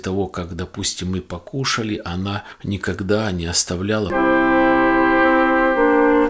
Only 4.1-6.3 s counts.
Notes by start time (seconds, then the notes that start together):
4.10 C3 E4 G4 C5
5.20 C4
5.75 A#3 D4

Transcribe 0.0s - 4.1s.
того, как, допустим, мы покушали, она никогда не оставляла